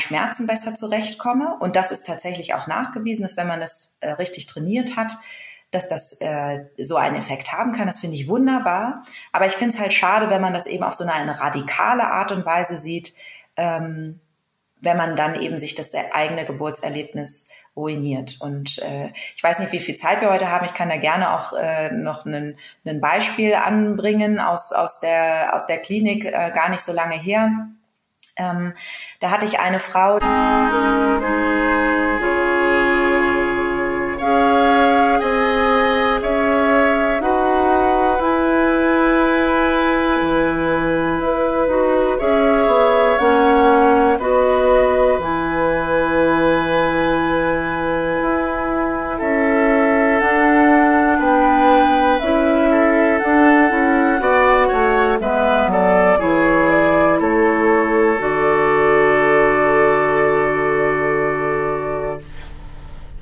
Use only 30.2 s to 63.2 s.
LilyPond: <<
  \new Staff \with { instrumentName = "flute" } { \time 4/4 \tempo 4 = 60 gis'8 ais'8 c''4 cis''2 | f''4 gis''4 e''4 fis''4 | gis''2. b'4 | e''4 fis''4 dis''4 gis''4~ |
gis''2. e''4 | fis''4 g''4 e''4 fis''4~ | fis''4 e''8 d''8 cis''8 d''8 cis''4 | d''1 | }
  \new Staff \with { instrumentName = "oboe" } { \time 4/4 dis'4 gis'2. | cis''4 dis''4 cis''4 b'4~ | b'1 | cis''2 b'2~ |
b'2. a'4~ | a'4 b'4. a'4. | d''8 cis''8 b'8 a'8 gis'4 a'4~ | a'1 | }
  \new Staff \with { instrumentName = "clarinet" } { \time 4/4 c'8 cis'8 dis'4 f'2 | gis'2. fis'4 | e'2.~ e'8 fis'8 | gis'4 cis'4 fis'4 e'4~ |
e'1 | d'2 e'4 d'8 e'8 | fis'4 b4 e'2 | fis'1 | }
  \new Staff \with { instrumentName = "bassoon" } { \time 4/4 gis2 cis2 | cis'4 c'4 cis'4 dis'4 | e'2 e4 e'8 dis'8 | cis'8 b8 ais4 b4 e4~ |
e2 e'4 cis'4 | d'4 b4 cis'4 d'8 cis'8 | b8 a8 gis8 fis8 e4 a4 | d1 | }
>>